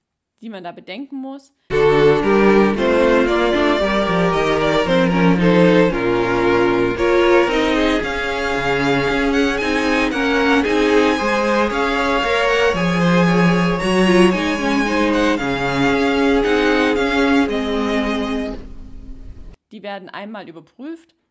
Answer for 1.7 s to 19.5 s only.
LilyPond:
<<
  \new Staff \with { instrumentName = "violin" } { \time 4/4 \tempo 4 = 114 a'4 ais'4 c''4 d''4~ | d''4 dis''8 d''8 c''8 ais'8 c''4 | ais'2 cis''4 dis''4 | f''2~ f''8 fis''8 gis''4 |
fis''4 gis''2 f''4~ | f''8 fis''8 gis''2 ais''4 | gis''4. fis''8 f''2 | fis''4 f''4 dis''2 | }
  \new Staff \with { instrumentName = "violin" } { \time 4/4 fis'4 g'4 f'2 | ais'2. a'4 | f'2 ais'4. gis'8~ | gis'1 |
ais'4 gis'4 c''4 cis''4~ | cis''4. c''8 cis''2~ | cis''4 c''4 gis'2~ | gis'1 | }
  \new Staff \with { instrumentName = "viola" } { \time 4/4 d'2 c'4 ais8 d'8 | g'2 c'8 cis'8 dis'4 | cis'2 f'4 dis'4 | cis'2. dis'4 |
cis'4 dis'4 gis'2 | ais'4 gis'2 fis'8 f'8 | dis'8 cis'8 dis'4 cis'2 | dis'4 cis'4 c'2 | }
  \new Staff \with { instrumentName = "cello" } { \time 4/4 d4 g4 a4 ais8 a8 | g8 f8 dis4 f2 | ais,2 ais4 c'4 | cis'4 cis4 cis'4 c'4 |
ais4 c'4 gis4 cis'4 | ais4 f2 fis4 | gis2 cis4 cis'4 | c'4 cis'4 gis2 | }
>>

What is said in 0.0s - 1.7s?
die man da bedenken muss,